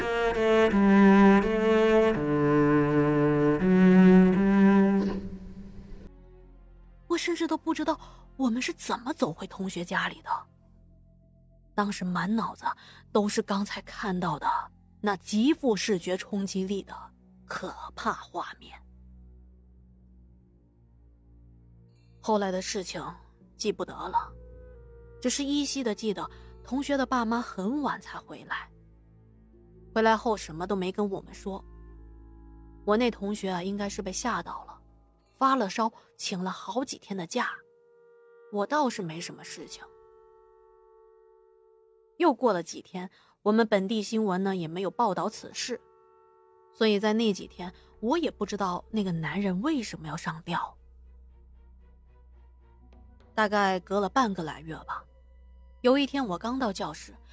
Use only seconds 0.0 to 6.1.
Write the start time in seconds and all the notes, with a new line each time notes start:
0.00 A#3
0.35 A3
0.71 G3
1.42 A3
2.15 D3
3.60 F#3
4.35 G3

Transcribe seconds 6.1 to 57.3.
我甚至都不知道我们是怎么走回同学家里的。当时满脑子都是刚才看到的那极富视觉冲击力的可怕画面。后来的事情记不得了，只是依稀的记得同学的爸妈很晚才回来，回来后什么都没跟我们说。我那同学啊，应该是被吓到了，发了烧，请了好几天的假。我倒是没什么事情。又过了几天，我们本地新闻呢也没有报道此事，所以在那几天，我也不知道那个男人为什么要上吊。大概隔了半个来月吧，有一天我刚到教室，